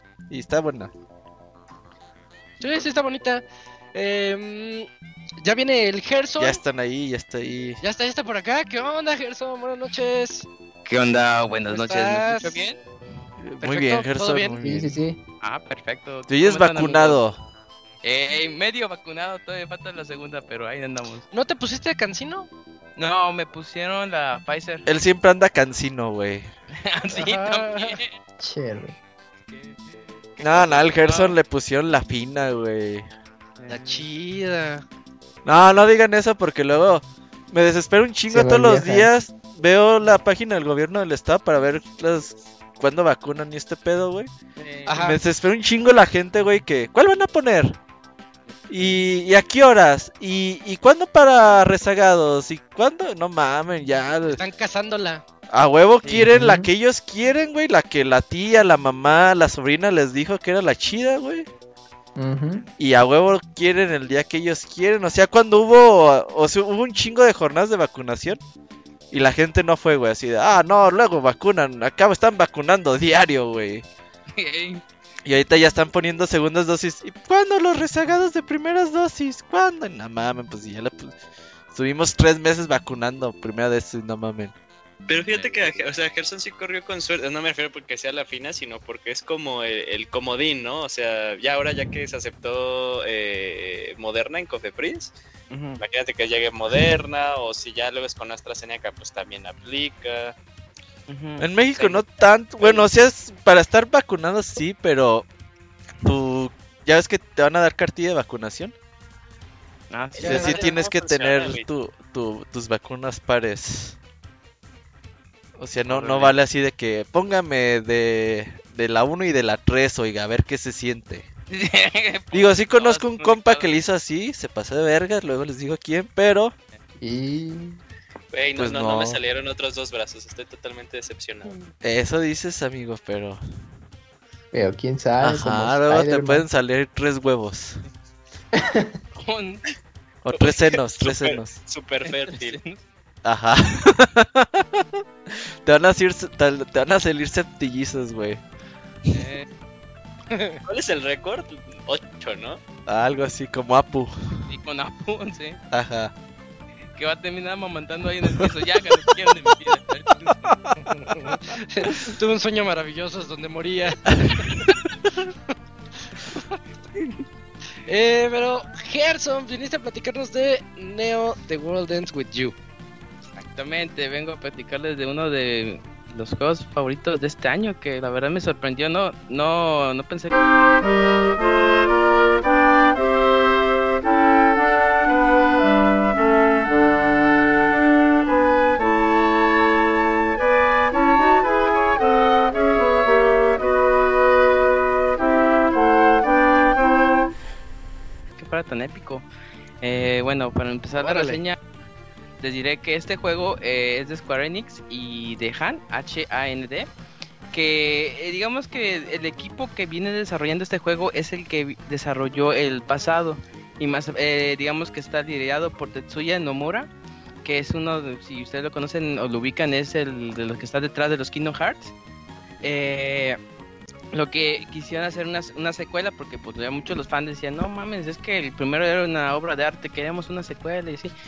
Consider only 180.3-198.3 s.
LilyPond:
<<
  \new Staff \with { instrumentName = "flute" } { \time 4/4 \tempo 4 = 113 c''4 dis''2 d''4 | g''4 e''2 g''4 | fis''2 e''2 | fis''2. gis''4 |
a''2. gis''4 | a''4 gis''4 fis''4 e''4~ | e''4 dis''2. | e''4 fis''4 g''2 | }
  \new Staff \with { instrumentName = "oboe" } { \time 4/4 g'4 ais'4 c''4 ais'4 | d''4 c''2 a'4~ | a'4 b'2 a'4~ | a'2. b'4 |
cis''2. d''4 | cis''4 b'8 cis''8 dis''4 cis''4~ | cis''4 b'2. | g'4 c''4 d''4 c''4 | }
  \new Staff \with { instrumentName = "clarinet" } { \time 4/4 dis'4 g'4 f'2 | d'4 g'2 e'4 | d'2. cis'4 | d'1 |
e'2. b'4 | e'8 fis'8 gis'4 a'4 gis'4 | g'4 fis'2. | e'2 d'4 e'4 | }
  \new Staff \with { instrumentName = "bassoon" } { \time 4/4 c'4 g4 a4 ais4 | b4 c'2 cis'4 | d'4 b4 g4 a4 | d2 d'4 b4 |
a2. b4 | cis'8 dis'8 e'4 c'4 cis'8 b8 | ais4 b2. | c'4 a4 b4 c'4 | }
>>